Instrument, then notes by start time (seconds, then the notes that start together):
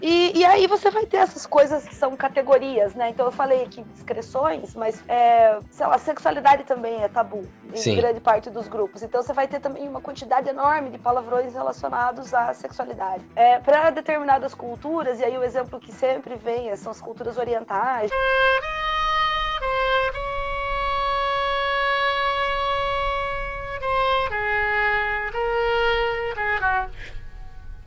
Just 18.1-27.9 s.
oboe
18.10 C5
18.61 D#5
19.60 C5
20.13 C#5
23.81 C5
24.30 G#4
25.33 A#4
26.36 G#4
26.60 F#4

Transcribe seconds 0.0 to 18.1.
E, e aí você vai ter essas coisas que são categorias, né? Então eu falei aqui discreções, mas é, sei lá, sexualidade também é tabu em Sim. grande parte dos grupos. Então você vai ter também uma quantidade enorme de palavrões relacionados à sexualidade. É, Para determinadas culturas, e aí o exemplo que sempre vem são as culturas orientais,